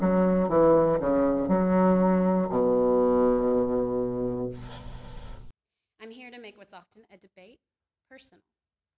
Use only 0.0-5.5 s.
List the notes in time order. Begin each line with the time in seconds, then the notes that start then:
0.00 F#3
0.49 E3
0.99 C#3
1.48 F#3
2.49 B2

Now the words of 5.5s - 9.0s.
I'm here to make what's often a debate personal.